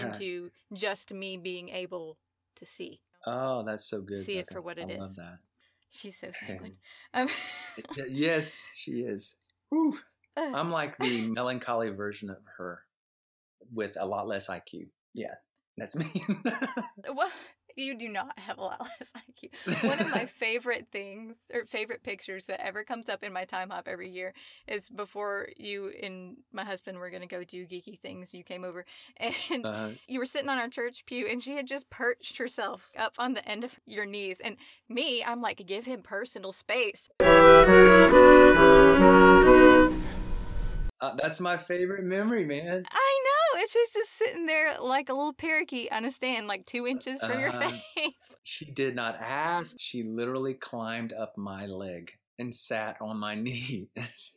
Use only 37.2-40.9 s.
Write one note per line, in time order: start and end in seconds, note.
37.20 37.65 E3
37.20 37.63 G4
37.20 37.42 C#5
37.20 37.66 E5
37.43 37.65 B4
37.63 38.08 F#3
37.63 37.85 F#4
37.63 38.10 A#4
37.63 38.11 C#5
37.88 38.10 E4
38.08 38.53 B3
38.08 38.55 D4
38.08 38.54 F#4
38.08 39.00 B4
38.53 38.97 E3
38.53 39.41 C#4
38.53 38.97 G4
38.97 39.41 F#3
38.97 39.86 F#4
38.97 39.45 A#4
39.41 39.86 B2
39.41 39.86 D#4
39.41 39.89 B4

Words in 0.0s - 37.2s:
into just me being able to see. Oh, that's so good. See it for what it I is. love that. She's so sanguine. Um, yes, she is. Whew. I'm like the melancholy version of her with a lot less IQ. Yeah, that's me. well, you do not have a lot less IQ. One of my favorite things or favorite pictures that ever comes up in my Timehop every year is before you and my husband were going to go do geeky things. You came over and uh, you were sitting on our church pew and she had just perched herself up on the end of your knees. And me, I'm like, give him personal space.